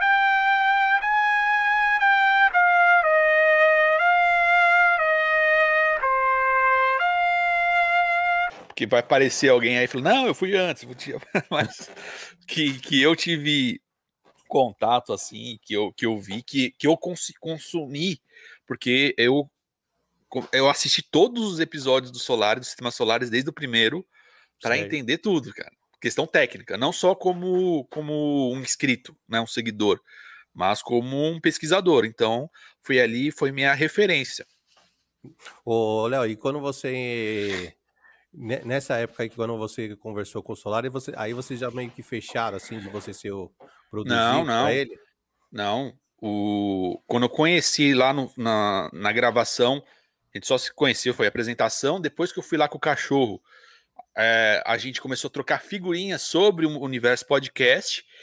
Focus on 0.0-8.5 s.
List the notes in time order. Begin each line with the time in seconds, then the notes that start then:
0.00 G5
1.01 G#5
2.00 G5
2.53 F5
3.03 D#5
3.99 F5
4.98 D#5
6.01 C5
6.99 F5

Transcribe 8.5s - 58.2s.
porque vai aparecer alguém aí falando, não, eu fui antes, mas que, que eu tive contato assim, que eu, que eu vi, que, que eu consumi, porque eu eu assisti todos os episódios do Solar, do Sistema Solares, desde o primeiro, para entender tudo, cara. Questão técnica, não só como, como um inscrito, né, um seguidor, mas como um pesquisador. Então, foi ali, foi minha referência. Ô, Léo, e quando você. Nessa época aí, quando você conversou com o Solar, você, aí vocês já meio que fecharam, assim, de você ser o produtor não, não. ele? Não. O, quando eu conheci lá no, na, na gravação, a gente só se conheceu, foi a apresentação. Depois que eu fui lá com o cachorro, é, a gente começou a trocar figurinhas sobre o universo podcast.